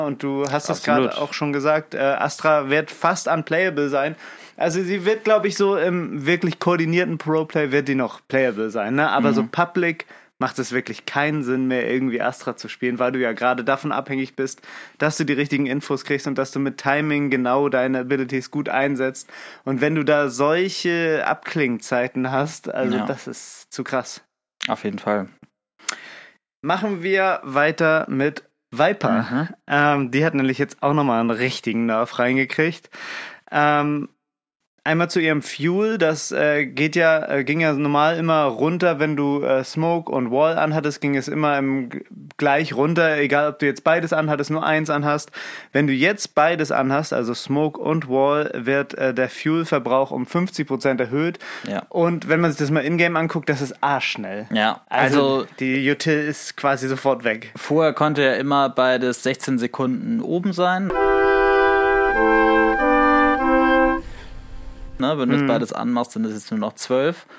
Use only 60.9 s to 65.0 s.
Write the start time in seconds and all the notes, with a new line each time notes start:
60.90 E4 G4 B4 G5
62.12 A3 E4 C5
62.77 B3 D4 D5
63.37 C4 E4 C5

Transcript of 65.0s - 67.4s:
Ne? Wenn du Mhm. es beides anmachst, dann ist es nur noch 12.